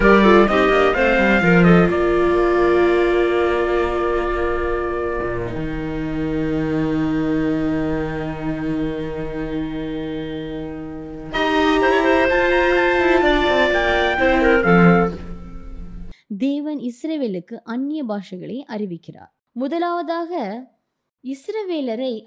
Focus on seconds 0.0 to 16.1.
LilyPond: <<
  \new Staff \with { instrumentName = "trumpet" } { \time 4/4 \tempo 4 = 127 d''4 dis''4 f''4. dis''8 | d''1~ | d''2.~ d''8 g''8~ | g''1~ |
g''1~ | g''1 | ais''2 a''8 ais''8 a''4~ | a''4 g''2 f''4 | }
  \new Staff \with { instrumentName = "clarinet" } { \time 4/4 ais'8 a'8 g'4 c''4 ais'8 a'8 | ais'1~ | ais'1~ | ais'1~ |
ais'1~ | ais'1 | dis''4 c''16 cis''16 c''2~ c''8 | d''2 c''8 ais'8 a'4 | }
  \new Staff \with { instrumentName = "viola" } { \time 4/4 g'8 f'8 dis'8 d'8 c'4 f'4~ | f'1~ | f'2.~ f'8 dis'8~ | dis'1~ |
dis'1~ | dis'1 | g'2 f'2~ | f'2 e'4 c'4 | }
  \new Staff \with { instrumentName = "cello" } { \time 4/4 g4 c'8 ais8 a8 g8 f4 | ais1~ | ais2. ais,8. dis16~ | dis1~ |
dis1~ | dis1 | dis'4 e'4 f'4. e'8 | d'8 c'8 ais4 c'4 f4 | }
>>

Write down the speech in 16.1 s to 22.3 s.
தேவன் இஸ்ரவேலுக்கு அந்நிய பாஷைகளை அறிவிக்கிறார். முதலாவதாக இஸ்ரவேலரை